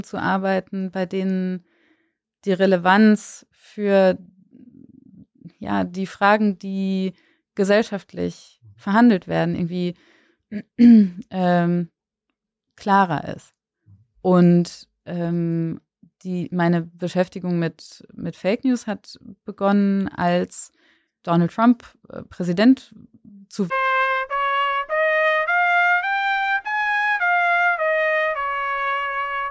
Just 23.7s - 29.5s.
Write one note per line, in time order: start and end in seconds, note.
23.70 24.28 C5
24.29 24.87 C#5
24.89 25.47 D#5
25.47 26.02 F5
26.02 26.60 G5
26.64 27.20 G#5
27.20 27.78 F5
27.78 28.35 D#5
28.35 29.51 C#5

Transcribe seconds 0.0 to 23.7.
zu arbeiten, bei denen die Relevanz für ja die Fragen, die gesellschaftlich verhandelt werden, irgendwie ähm, klarer ist. Und ähm, die, meine Beschäftigung mit, mit Fake News hat begonnen, als Donald Trump äh, Präsident zu